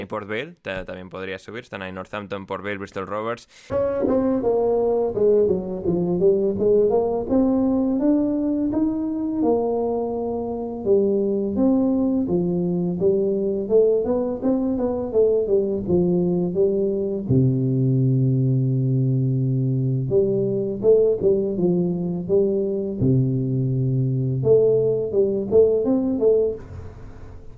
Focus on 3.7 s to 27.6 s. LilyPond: \new Staff \with { instrumentName = "tuba" } { \time 4/4 \tempo 4 = 84 cis'8 c'8 ais4 gis8 fis8 f8 g8 | gis8 ais8 c'4 d'4 dis'4 | ais2 g4 c'4 | f4 g4 a8 b8 c'8 b8 |
a8 g8 f4 g4 c4~ | c2. g4 | a8 g8 f4 g4 c4~ | c4 a4 g8 a8 c'8 a8 | }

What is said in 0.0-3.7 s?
y Port Vale, ta- también podría subir. Están ahí Northampton, Port Vale, Bristol Rovers,